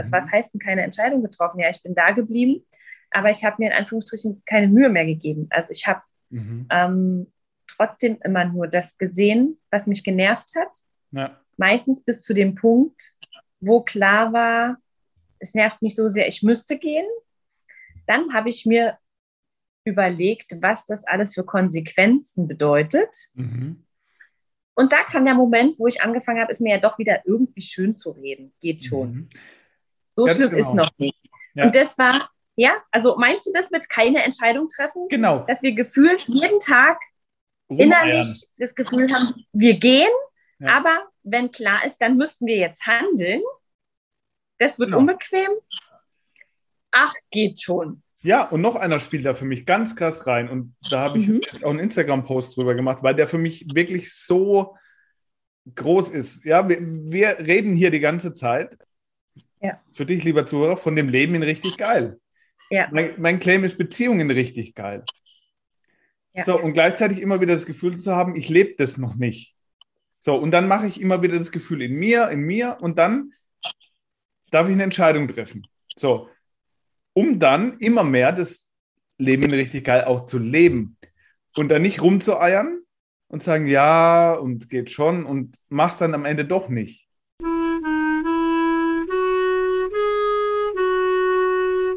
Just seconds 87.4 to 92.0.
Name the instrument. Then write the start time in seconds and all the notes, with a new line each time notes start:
clarinet
87.40 E4
87.81 D#4
88.22 E4
89.06 F#4
89.90 G#4
90.73 F#4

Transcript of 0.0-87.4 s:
Also was mhm. heißt denn keine Entscheidung getroffen? Ja, ich bin da geblieben, aber ich habe mir in Anführungsstrichen keine Mühe mehr gegeben. Also ich habe mhm. ähm, trotzdem immer nur das gesehen, was mich genervt hat. Ja. Meistens bis zu dem Punkt, wo klar war, es nervt mich so sehr, ich müsste gehen. Dann habe ich mir überlegt, was das alles für Konsequenzen bedeutet. Mhm. Und da kam der Moment, wo ich angefangen habe, es mir ja doch wieder irgendwie schön zu reden. Geht schon. Mhm. So Ganz schlimm genau. ist noch nicht. Ja. Und das war, ja, also meinst du das mit keine Entscheidung treffen? Genau. Dass wir gefühlt jeden Tag innerlich das Gefühl haben, wir gehen, ja. aber wenn klar ist, dann müssten wir jetzt handeln. Das wird genau. unbequem. Ach, geht schon. Ja, und noch einer spielt da für mich ganz krass rein. Und da habe ich mhm. auch einen Instagram-Post drüber gemacht, weil der für mich wirklich so groß ist. Ja, wir, wir reden hier die ganze Zeit. Ja. Für dich, lieber Zuhörer, von dem Leben in richtig geil. Ja. Mein, mein Claim ist Beziehungen richtig geil. Ja. So, und gleichzeitig immer wieder das Gefühl zu haben, ich lebe das noch nicht. So, und dann mache ich immer wieder das Gefühl in mir, in mir, und dann darf ich eine Entscheidung treffen. So, um dann immer mehr das Leben richtig geil auch zu leben. Und dann nicht rumzueiern und sagen, ja, und geht schon und machst dann am Ende doch nicht.